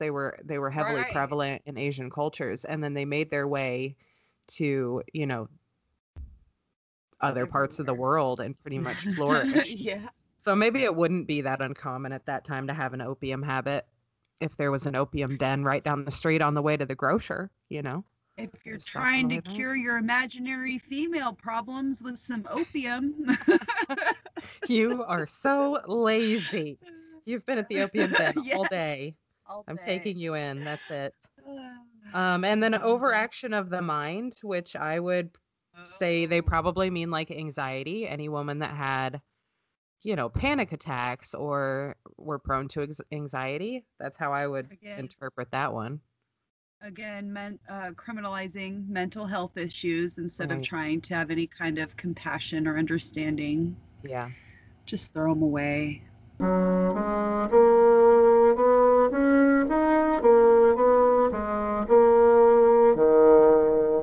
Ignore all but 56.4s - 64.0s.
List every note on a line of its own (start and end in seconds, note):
56.40 56.94 F#3
56.94 57.48 G#3
57.50 58.55 A#3
58.55 59.09 B3
59.10 59.65 C#4
59.69 60.21 D#4
60.21 60.75 A#3
60.75 61.29 B3
61.31 61.85 G#3
61.88 62.95 A#3
62.95 64.03 D#3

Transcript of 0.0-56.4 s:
They were they were heavily right. prevalent in Asian cultures and then they made their way to, you know, other parts of the world and pretty much flourished. yeah. So maybe it wouldn't be that uncommon at that time to have an opium habit if there was an opium den right down the street on the way to the grocer, you know. If you're trying to cure your imaginary female problems with some opium. you are so lazy. You've been at the opium den yeah. all day. All I'm taking you in. That's it. Um, and then overaction of the mind, which I would say they probably mean like anxiety. Any woman that had, you know, panic attacks or were prone to ex- anxiety. That's how I would interpret that one again men, uh, criminalizing mental health issues instead right. of trying to have any kind of compassion or understanding. Yeah. Just throw them away.